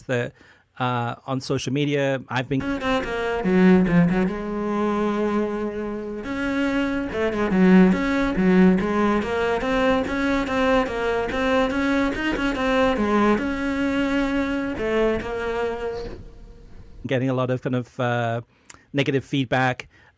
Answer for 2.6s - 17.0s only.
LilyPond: \new Staff \with { instrumentName = "cello" } { \time 4/4 \tempo 4 = 143 cis'8 c'8 ais4 fis4 f8 fis8 | gis1~ | gis8. cis'2 a8 gis8 fis16~ | fis8. cis'4 fis4 gis4 ais16~ |
ais8. c'4 cis'4 c'4 ais16~ | ais8. c'4 cis'4 dis'8 cis'8 c'16~ | c'8. gis4 cis'2~ cis'16~ | cis'4 a4 ais2 | }